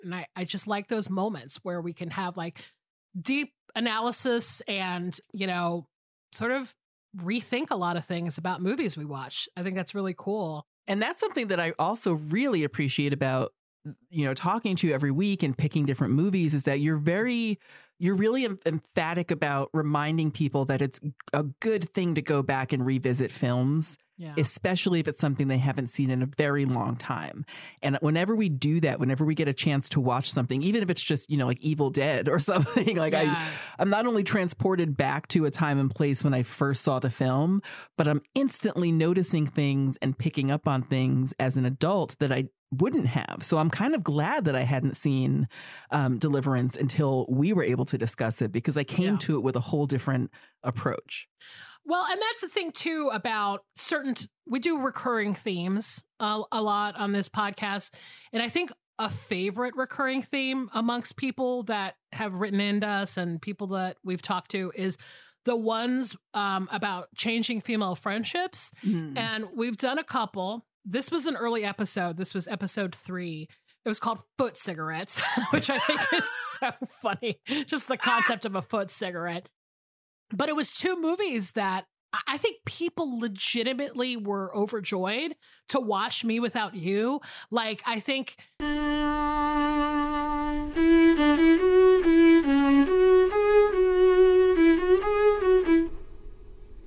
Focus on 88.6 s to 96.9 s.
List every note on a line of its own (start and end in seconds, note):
88.60 90.73 D4
90.75 91.16 E4
91.16 91.37 D4
91.37 91.58 E4
91.58 92.00 F#4
92.04 92.43 E4
92.43 92.86 C#4
92.86 93.29 F#4
93.30 93.72 G#4
93.72 94.56 F#4
94.56 94.77 E4
94.77 94.99 F#4
95.02 95.41 G#4
95.41 95.62 F#4
95.66 95.87 E4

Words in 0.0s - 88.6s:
And I, I just like those moments where we can have like deep analysis and you know, sort of rethink a lot of things about movies we watch. I think that's really cool. And that's something that I also really appreciate about you know talking to you every week and picking different movies is that you're very you're really em- emphatic about reminding people that it's a good thing to go back and revisit films Yeah. especially if it's something they haven't seen in a very long time. And whenever we do that, whenever we get a chance to watch something, even if it's just, you know, like Evil Dead or something, like Yeah. I I'm not only transported back to a time and place when I first saw the film, but I'm instantly noticing things and picking up on things as an adult that I wouldn't have. So I'm kind of glad that I hadn't seen um, Deliverance until we were able to discuss it because I came Yeah. to it with a whole different approach. Well, and that's the thing too about certain. We do recurring themes a, a lot on this podcast, and I think a favorite recurring theme amongst people that have written into us and people that we've talked to is the ones um, about changing female friendships. Mm. And we've done a couple. This was an early episode. This was episode three. It was called Foot Cigarettes, which I think is so funny. Just the concept of a foot cigarette. But it was two movies that I- think people legitimately were overjoyed to watch Me Without You. Like, I think